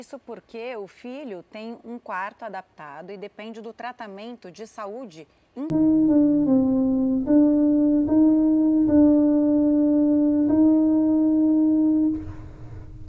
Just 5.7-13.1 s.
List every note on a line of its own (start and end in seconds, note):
5.70 6.07 D#4
6.07 6.45 D4
6.45 7.25 C4
7.26 8.06 D4
8.07 8.87 D#4
8.87 10.47 D4
10.48 12.08 D#4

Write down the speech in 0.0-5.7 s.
Isso porque o filho tem um quarto adaptado e depende do tratamento de saúde em